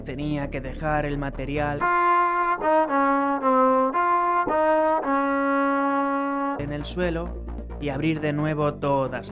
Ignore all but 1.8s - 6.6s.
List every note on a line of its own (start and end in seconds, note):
1.80 2.59 F4
2.62 2.88 D#4
2.88 3.41 C#4
3.41 3.93 C4
3.93 4.46 F4
4.49 5.02 D#4
5.02 6.59 C#4